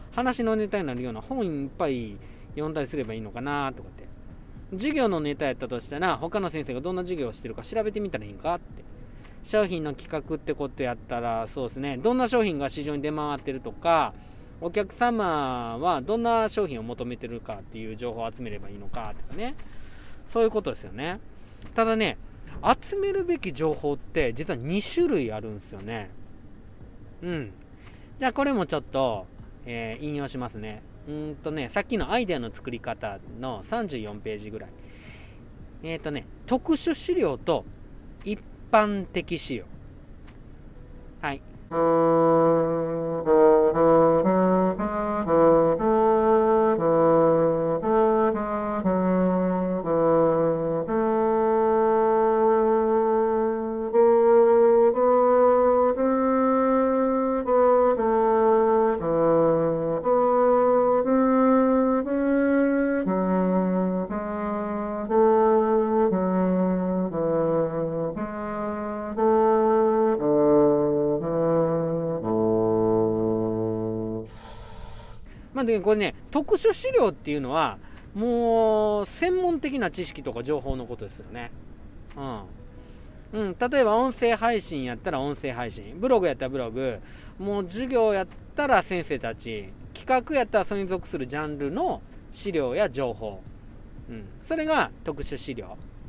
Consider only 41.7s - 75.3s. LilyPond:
\new Staff \with { instrumentName = "bassoon" } { \time 4/4 \tempo 4 = 59 e4. dis8 e8 fis8 gis8 e8 | a4 e4 a8 gis8 fis4 | e4 a2. | ais4 b4 c'4. b8 |
a4 e4 b4 c'4 | cis'4 fis4 gis4 a4 | fis4 e4 gis4 a4 | d4 e4 a,2 | }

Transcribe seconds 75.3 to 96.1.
まあ、で、これね、特殊資料っていうのは、もう、専門的な知識とか情報のことですよね。うん。うん、例えば音声配信やったら音声配信、ブログやったらブログ、もう授業やったら先生たち、企画やったらそれに属するジャンルの資料や情報。うん、それが特殊資料。